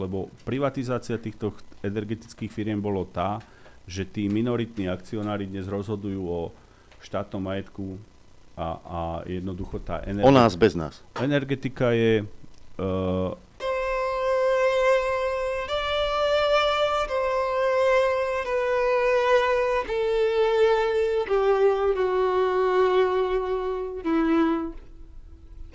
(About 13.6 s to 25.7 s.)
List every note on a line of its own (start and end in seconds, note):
13.60 15.68 C5
15.68 17.07 D5
17.08 18.45 C5
18.45 19.84 B4
19.87 21.26 A4
21.27 21.95 G4
21.95 24.03 F#4
24.03 24.72 E4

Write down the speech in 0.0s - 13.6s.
Lebo privatizácia týchto energetických firiem bolo tá, že tí minoritní akcionári dnes rozhodujú o štátnom majetku a, a jednoducho tá energetika... O nás bez nás. Energetika je... Uh,